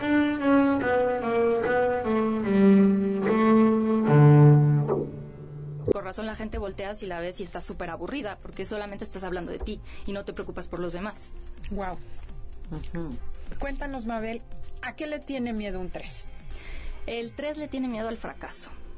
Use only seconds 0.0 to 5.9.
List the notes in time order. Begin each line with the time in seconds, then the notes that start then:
0.00 D4
0.39 C#4
0.81 B3
1.22 A#3
1.65 B3
2.04 A3
2.44 G3
3.28 A3
4.08 D3